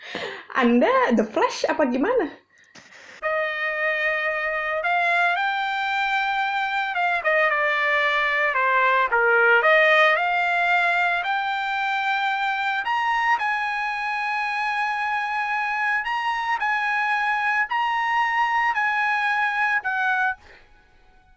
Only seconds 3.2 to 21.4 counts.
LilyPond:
\new Staff \with { instrumentName = "trumpet" } { \time 4/4 \tempo 4 = 112 dis''2. f''4 | g''2. f''8 dis''8 | d''2 c''4 ais'4 | dis''4 f''2 g''4~ |
g''2 ais''4 gis''4~ | gis''1 | ais''4 gis''2 ais''4~ | ais''4 gis''2 fis''4 | }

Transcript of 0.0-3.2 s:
Anda The Flash apa gimana?